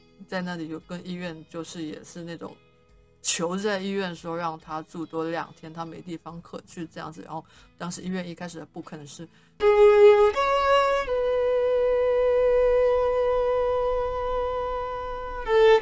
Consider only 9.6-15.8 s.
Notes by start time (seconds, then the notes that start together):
9.60 G#4
10.34 C#5
11.07 B4
15.45 A4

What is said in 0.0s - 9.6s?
在那里就跟医院，就是也是那种求在医院说让他住多两天，他没地方可去这样子。然后当时医院一开始不可能是，